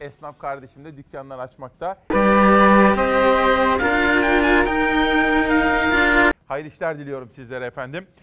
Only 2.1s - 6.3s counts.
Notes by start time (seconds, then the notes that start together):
2.10 G3 G4 B4 D5
2.94 C4 C5 D#5
3.78 D4 F4 A#4 F5
4.21 G5
4.42 G#5
4.65 D#4 G5
5.49 F5
5.91 D4 F4